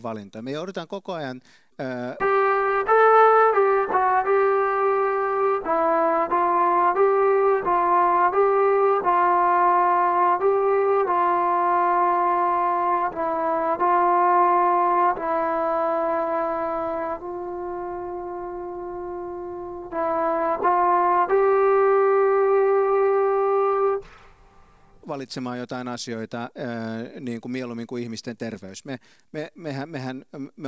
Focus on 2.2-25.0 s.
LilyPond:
\new Staff \with { instrumentName = "trombone" } { \time 4/4 \tempo 4 = 88 g'4 a'4 g'8 fis'8 g'4~ | g'4 e'4 f'4 g'4 | f'4 g'4 f'2 | g'4 f'2. |
e'4 f'2 e'4~ | e'2 f'2~ | f'2 e'4 f'4 | g'1 | }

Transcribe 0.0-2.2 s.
valintoja. Me joudutaan koko ajan äh,